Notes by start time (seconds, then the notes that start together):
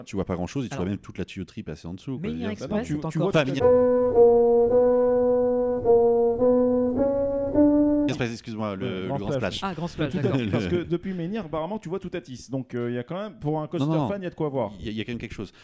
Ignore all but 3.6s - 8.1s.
3.60 B3
4.14 A#3
4.69 B3
5.84 A#3
6.38 B3
6.96 C#4
7.54 D4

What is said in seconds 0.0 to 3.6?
tu vois pas grand chose et tu Alors- vois même toute la tuyauterie passer en dessous. quoi. Je veux dire, Express, bah tu- tu vois à Minier fait.